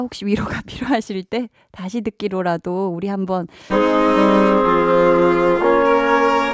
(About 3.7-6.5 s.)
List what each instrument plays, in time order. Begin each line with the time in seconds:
3.70 bassoon G#3, trombone C4, violin D#4, clarinet G#4
4.14 bassoon G3
4.64 bassoon F3, violin F4
5.60 bassoon A#3, trombone C#4, clarinet C#5
5.84 violin A#4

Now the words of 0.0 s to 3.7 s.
혹시 위로가 필요하실 때 다시 듣기로라도 우리 한번